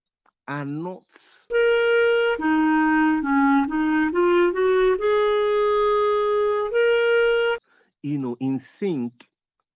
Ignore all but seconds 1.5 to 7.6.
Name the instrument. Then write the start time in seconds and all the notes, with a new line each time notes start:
clarinet
1.50 A#4
2.38 D#4
3.22 C#4
3.67 D#4
4.11 F4
4.52 F#4
4.98 G#4
6.71 A#4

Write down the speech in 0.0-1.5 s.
are not,